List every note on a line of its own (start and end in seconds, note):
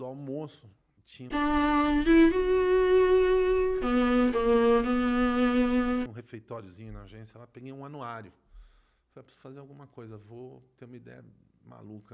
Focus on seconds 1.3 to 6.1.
1.32 2.06 D4
2.06 2.31 E4
2.31 3.82 F#4
3.82 4.32 B3
4.33 4.84 A#3
4.84 6.06 B3